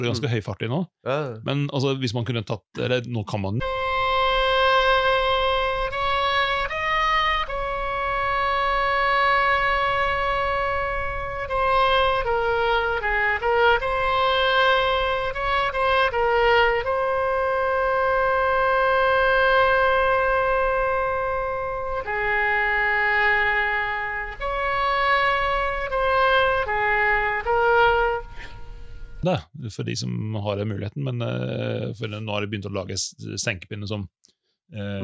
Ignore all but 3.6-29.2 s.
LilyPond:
\new Staff \with { instrumentName = "oboe" } { \time 4/4 \tempo 4 = 78 c''2. cis''4 | dis''4 cis''2.~ | cis''2~ cis''16 c''4 ais'8.~ | ais'16 gis'8 ais'8 c''2 cis''8 c''16~ |
c''16 ais'4 c''2~ c''8.~ | c''1 | gis'2. cis''4~ | cis''4 c''4 gis'4 ais'4 | }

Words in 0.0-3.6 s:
du ganske Mm. høy fart i nå. Men altså, hvis man kunne tatt Eller nå kan man